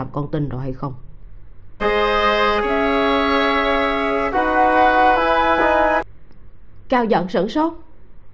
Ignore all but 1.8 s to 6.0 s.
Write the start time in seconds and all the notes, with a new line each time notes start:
1.80 G#3 G#4 C5 D#5
2.62 C#4 C#5 E5
4.32 D#4 F#4 B4 F#5
5.16 E4 G#5
5.60 D#4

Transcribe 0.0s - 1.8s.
làm con tin rồi hay không?